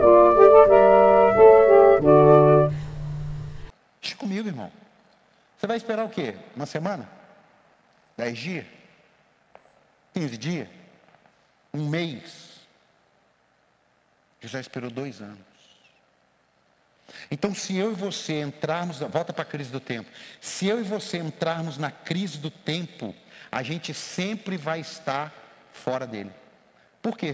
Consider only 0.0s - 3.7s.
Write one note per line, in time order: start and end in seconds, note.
0.00 0.34 A#3
0.00 0.34 F4
0.00 0.67 D5
0.00 1.34 D5
0.34 0.65 A3
0.34 0.50 G4
0.50 0.67 A4
0.65 1.32 G3
0.65 1.33 A#4
0.65 2.02 E5
1.33 1.98 A3
1.33 1.65 A4
1.33 1.99 C#5
1.65 1.98 G4
1.98 2.65 D3
1.98 2.68 F#4
1.98 2.66 A4
1.98 2.70 D5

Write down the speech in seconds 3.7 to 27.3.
Deixa comigo, irmão. Você vai esperar o quê? Uma semana? Dez dias? Quinze dias? Um mês? José esperou dois anos. Então, se eu e você entrarmos, volta para a crise do tempo. Se eu e você entrarmos na crise do tempo, a gente sempre vai estar fora dele. Por quê?